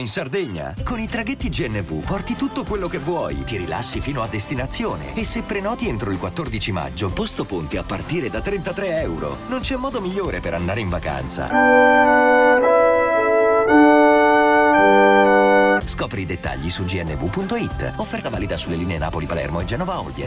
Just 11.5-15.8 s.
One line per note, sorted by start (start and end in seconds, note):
11.50 12.57 B3
11.50 12.57 D4
11.50 13.13 B4
11.50 12.06 G5
12.06 12.60 F#5
12.57 13.64 C#4
12.57 13.67 E5
12.63 13.67 E4
13.14 14.75 A4
13.67 15.80 D4
13.67 14.77 D4
13.67 14.73 F#5
14.73 15.80 G3
14.73 15.80 B4
14.73 15.25 G5
15.25 15.79 F#5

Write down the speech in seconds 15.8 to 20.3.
Scopri i dettagli su gnv.it. Offerta valida sulle linee Napoli-Palermo e Genova-Olbia,